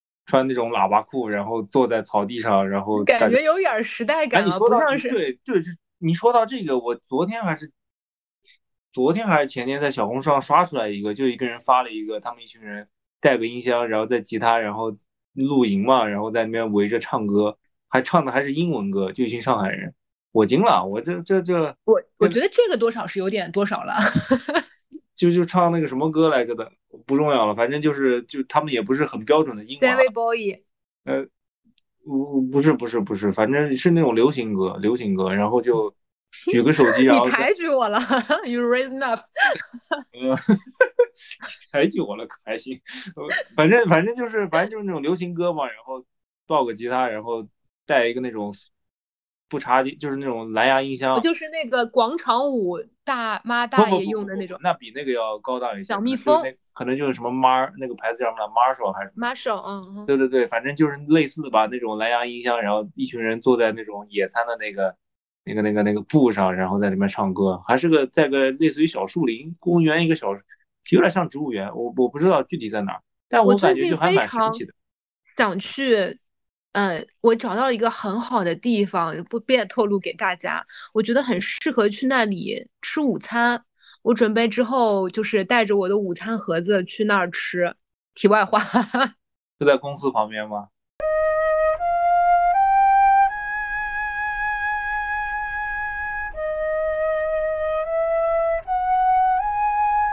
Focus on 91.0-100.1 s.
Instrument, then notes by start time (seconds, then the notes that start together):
flute
91.00 D#5
91.78 F5
92.53 G5
93.28 G#5
96.33 D#5
97.84 E5
98.65 F#5
99.39 G#5